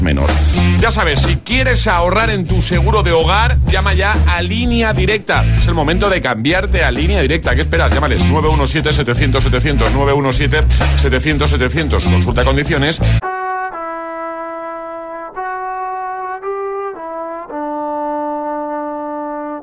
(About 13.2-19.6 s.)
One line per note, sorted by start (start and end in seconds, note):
13.22 13.72 F#4
13.72 15.33 E4
15.35 16.41 F#4
16.41 16.95 G4
16.95 17.48 E4
17.50 19.63 D4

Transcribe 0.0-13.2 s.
menos. Ya sabes, si quieres ahorrar en tu seguro de hogar, llama ya a línea directa. Es el momento de cambiarte a línea directa. ¿Qué esperas? Llámales 917-700-700, 917-700-700. Consulta condiciones